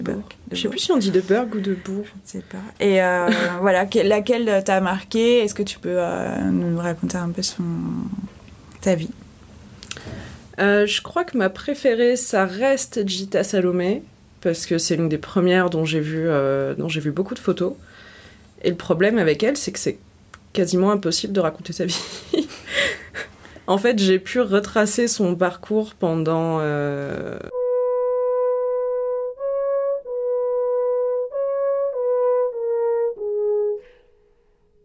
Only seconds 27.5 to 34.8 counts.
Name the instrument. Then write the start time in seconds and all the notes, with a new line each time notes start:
horn
27.50 B4
29.37 C#5
30.05 B4
31.30 C#5
31.92 B4
32.52 A#4
33.17 G#4